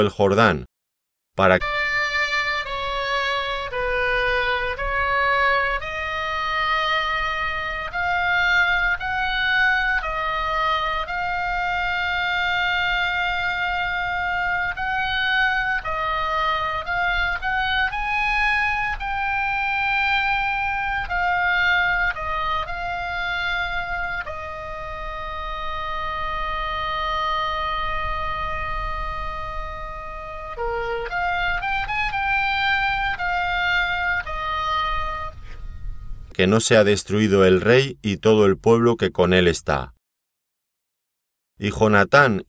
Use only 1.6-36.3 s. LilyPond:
\new Staff \with { instrumentName = "oboe" } { \time 4/4 \tempo 4 = 57 d''4 cis''4 b'4 cis''4 | dis''2 f''4 fis''4 | dis''4 f''2.~ | f''8 fis''4 dis''4 f''8 fis''8 gis''8~ |
gis''8 g''2 f''4 dis''8 | f''4. dis''2~ dis''8~ | dis''2.~ dis''8 ais'8 | f''8 g''16 gis''16 g''4 f''4 dis''4 | }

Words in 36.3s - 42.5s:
que no sea destruido el rey y todo el pueblo que con él está. Y Jonatán